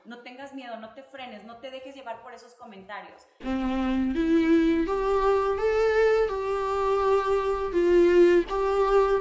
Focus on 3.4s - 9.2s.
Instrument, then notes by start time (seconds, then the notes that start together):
viola
3.43 C4
4.14 E4
4.86 G4
5.58 A4
6.28 G4
7.72 F4
8.49 G4